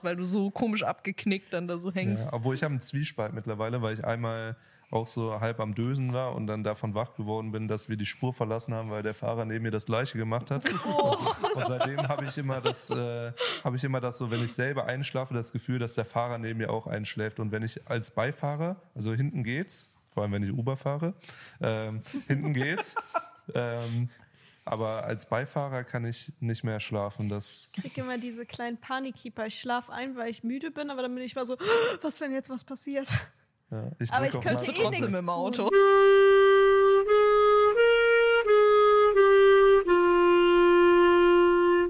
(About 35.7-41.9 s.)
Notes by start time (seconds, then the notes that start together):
35.70 G4
37.05 G#4
37.74 A#4
38.45 G#4
39.14 G4
39.85 F4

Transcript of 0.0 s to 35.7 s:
weil du so komisch abgeknickt dann da so hängst. Ja, obwohl ich habe einen Zwiespalt mittlerweile, weil ich einmal auch so halb am Dösen war und dann davon wach geworden bin, dass wir die Spur verlassen haben, weil der Fahrer neben mir das Gleiche gemacht hat. Und, und seitdem habe ich immer das, äh, habe ich immer das so, wenn ich selber einschlafe, das Gefühl, dass der Fahrer neben mir auch einschläft. Und wenn ich als Beifahrer, also hinten geht's, vor allem wenn ich Uber fahre, ähm, hinten geht's. Ähm, aber als Beifahrer kann ich nicht mehr schlafen. Das Ich kriege immer diese kleinen Panikkeeper. Ich schlafe ein, weil ich müde bin, aber dann bin ich mal so, was, wenn jetzt was passiert? ja, ich Aber ich könnte eh trotzdem im Auto?